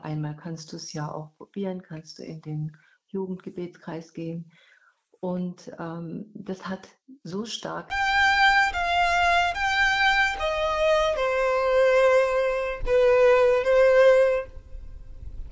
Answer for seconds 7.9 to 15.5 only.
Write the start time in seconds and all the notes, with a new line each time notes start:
7.90 G5
8.73 F5
9.54 G5
10.39 D#5
11.16 C5
12.86 B4
13.63 C5